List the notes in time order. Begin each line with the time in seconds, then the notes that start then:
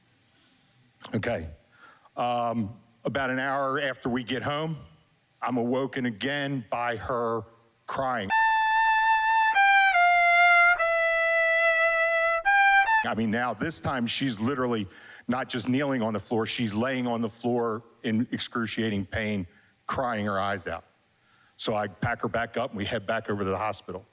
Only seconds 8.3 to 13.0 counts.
8.30 A5
9.54 G5
9.93 F5
10.78 E5
12.44 G5
12.85 A5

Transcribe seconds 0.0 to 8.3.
Okay. Um, about an hour after we get home, I'm awoken again by her crying.